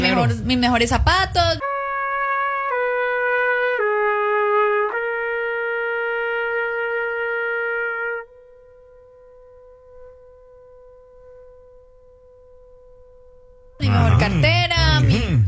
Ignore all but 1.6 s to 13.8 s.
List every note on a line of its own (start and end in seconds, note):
1.60 2.71 C#5
2.71 3.79 B4
3.79 4.90 G#4
4.92 8.25 A#4
8.25 13.80 B4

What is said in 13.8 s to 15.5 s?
mi mejor cartera. mi-